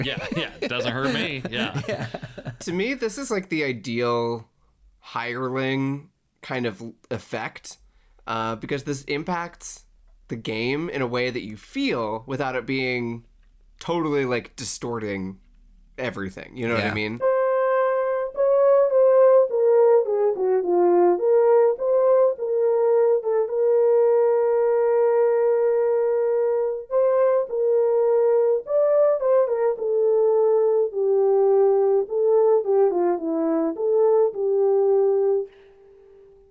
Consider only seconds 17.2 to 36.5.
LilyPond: \new Staff \with { instrumentName = "horn" } { \time 4/4 \tempo 4 = 105 c''2 cis''4 c''4 | ais'4 gis'8 fis'8 f'4 ais'4 | c''4 ais'4. a'8 ais'4~ | ais'1~ |
ais'4 c''4 ais'2 | d''4 c''8 ais'8 a'2 | g'2 a'4 g'8 f'8 | e'4 a'4 g'2 | }